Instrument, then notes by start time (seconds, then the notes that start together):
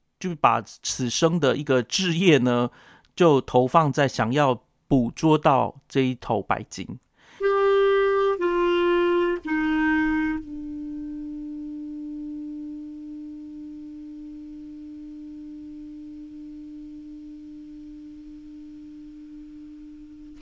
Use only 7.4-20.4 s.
clarinet
7.40 G4
8.38 F4
9.45 D#4
10.38 D4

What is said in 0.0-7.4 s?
就把此生的一个志业呢，就投放在想要捕捉到这一头白鲸。